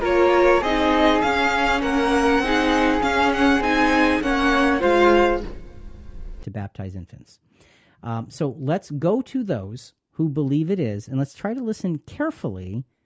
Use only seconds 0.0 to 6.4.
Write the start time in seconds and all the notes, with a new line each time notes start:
0.00 A#3 F4 A#4 C#5
0.60 C4 D#4 G#4 D#5
1.21 C#4 F5
1.81 A#3 A#4 F#5
2.39 C4 D#4 G#4
3.00 C#4 F5
3.33 F#5
3.60 C4 D#4 G#5
4.21 A#3 C#4 C#5 F#5
4.79 G#3 F4 C5 F5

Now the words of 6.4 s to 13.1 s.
to baptize infants. Um, so let's go to those who believe it is, and let's try to listen carefully